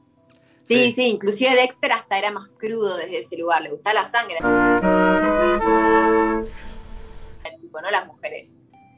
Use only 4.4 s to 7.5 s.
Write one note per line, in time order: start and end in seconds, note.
4.40 4.80 A#2
4.40 4.80 D4
4.40 4.81 F4
4.40 4.81 A#4
4.80 5.20 F#3
4.80 5.37 D#4
4.80 5.21 A#4
4.80 5.61 D#5
5.20 5.60 G#3
5.20 5.58 B4
5.37 5.57 F4
5.58 6.42 E4
5.58 6.39 A4
5.58 6.45 C#5
5.65 6.45 A3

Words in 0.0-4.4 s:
Sí, sí, inclusive Dexter hasta era más crudo desde ese lugar, le gustaba la sangre